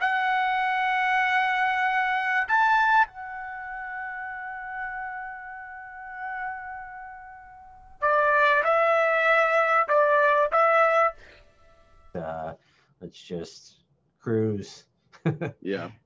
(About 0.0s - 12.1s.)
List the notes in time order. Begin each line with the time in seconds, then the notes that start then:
0.00 F#5
2.48 A5
3.07 F#5
8.01 D5
8.64 E5
9.88 D5
10.52 E5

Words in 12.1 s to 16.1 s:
Uh, let's just cruise. yeah.